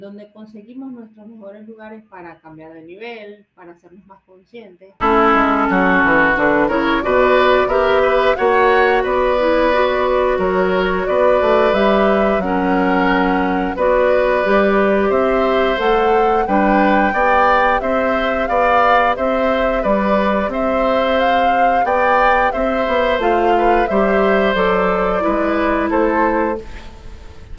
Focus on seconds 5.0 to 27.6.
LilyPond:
<<
  \new Staff \with { instrumentName = "flute" } { \time 4/4 \tempo 4 = 89 a'2 b'8 cis''8 d''4 | e''4 fis''4 d''2 | cis''4 d''4 e''4 fis''4~ | fis''4 d''2 e''4 |
fis''4 g''2 e''4 | f''4 e''4 d''4 e''4 | f''4 g''4 e''4 f''4 | e''4 d''2 c''4 | }
  \new Staff \with { instrumentName = "oboe" } { \time 4/4 e'4 fis'4. ais'8 b'4 | ais'8 b'8 cis''4 b'2 | ais'4 b'2 ais'4~ | ais'4 b'2 c''4~ |
c''4 b'4 d''4 c''4 | d''4 c''4 b'4 c''4~ | c''4 d''4 c''4. b'8 | c''2 b'4 a'4 | }
  \new Staff \with { instrumentName = "clarinet" } { \time 4/4 cis'2 d'8 e'8 fis'4 | g'4 fis'4. e'8 fis'4~ | fis'2 g'4 cis'4~ | cis'4 fis'4 g'2 |
a'4 d'4 g'2~ | g'1~ | g'2. f'4 | g'4 a'4 e'2 | }
  \new Staff \with { instrumentName = "bassoon" } { \time 4/4 a8 gis8 fis8 e8 d8 cis8 b,4 | b4 ais4 b2 | fis4 b8 a8 g4 fis4~ | fis4 b4 g4 c'4 |
a4 g4 b4 c'4 | b4 c'4 g4 c'4~ | c'4 b4 c'8 b8 a4 | g4 fis4 gis4 a4 | }
>>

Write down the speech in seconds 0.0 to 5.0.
donde conseguimos nuestros mejores lugares para cambiar de nivel, para hacernos más conscientes,